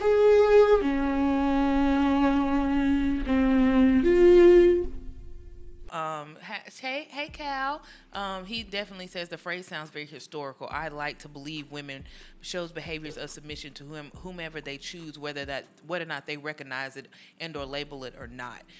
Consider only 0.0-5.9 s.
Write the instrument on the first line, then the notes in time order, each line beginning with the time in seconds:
viola
0.00 G#4
0.81 C#4
3.26 C4
4.03 F4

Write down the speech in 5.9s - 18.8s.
Um, ha- hey, hey, Cal. Um, he definitely says the phrase sounds very historical. I like to believe women shows behaviors of submission to whom, whomever they choose, whether that whether or not they recognize it and or label it or not.